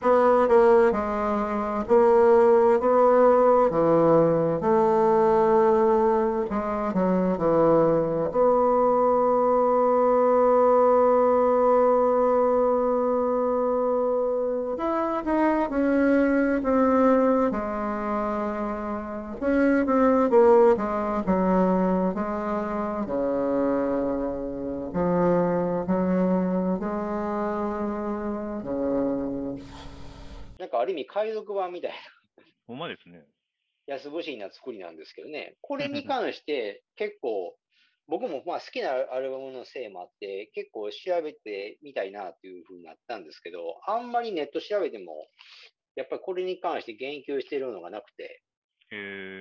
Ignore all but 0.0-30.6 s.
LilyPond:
\new Staff \with { instrumentName = "bassoon" } { \time 4/4 \tempo 4 = 65 b8 ais8 gis4 ais4 b4 | e4 a2 gis8 fis8 | e4 b2.~ | b1 |
e'8 dis'8 cis'4 c'4 gis4~ | gis4 cis'8 c'8 ais8 gis8 fis4 | gis4 cis2 f4 | fis4 gis2 cis4 | }